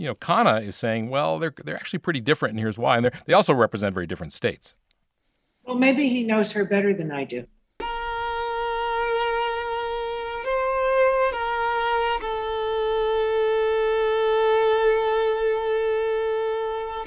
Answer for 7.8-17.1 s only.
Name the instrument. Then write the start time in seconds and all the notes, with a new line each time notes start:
violin
7.80 A#4
10.44 C5
11.32 A#4
12.20 A4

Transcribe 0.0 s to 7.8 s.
know, Khanna is saying, well, they're they're actually pretty different, and here's why. And they also represent very different states. Well, maybe he knows her better than I do.